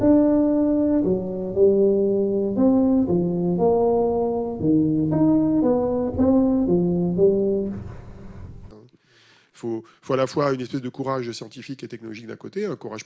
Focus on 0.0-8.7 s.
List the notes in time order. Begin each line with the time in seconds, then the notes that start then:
0.00 D4
1.04 F#3
1.54 G3
2.56 C4
3.08 F3
3.58 A#3
4.59 D#3
5.11 D#4
5.62 B3
6.17 C4
6.67 F3
7.17 G3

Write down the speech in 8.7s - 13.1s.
Il hein. faut, à la fois une espèce de courage scientifique et technologique d'un côté, un courage